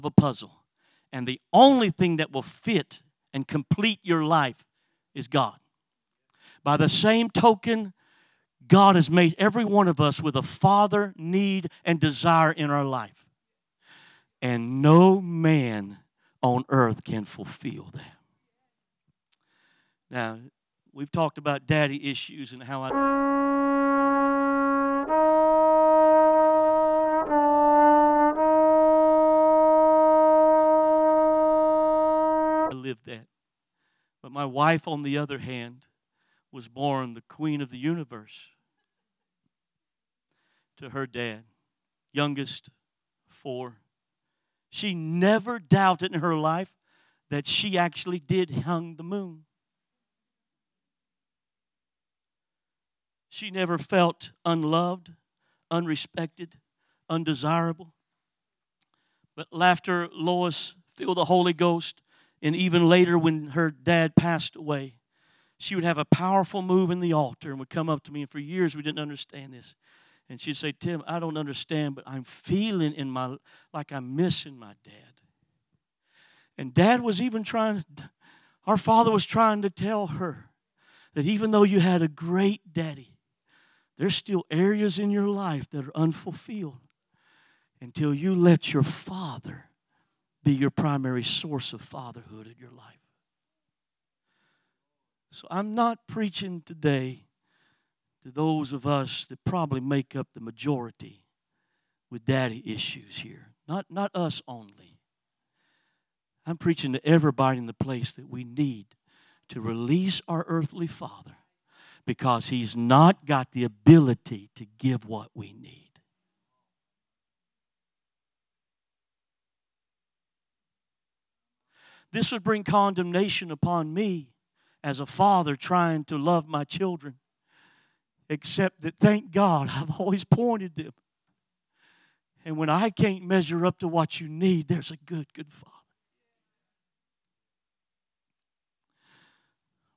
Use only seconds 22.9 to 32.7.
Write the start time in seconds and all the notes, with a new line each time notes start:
22.90 C#4
25.07 D#4
27.25 D4
28.34 D#4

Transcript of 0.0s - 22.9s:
a puzzle, and the only thing that will fit and complete your life is God. By the same token, God has made every one of us with a father need and desire in our life. And no man on earth can fulfill that. Now, we've talked about daddy issues and how I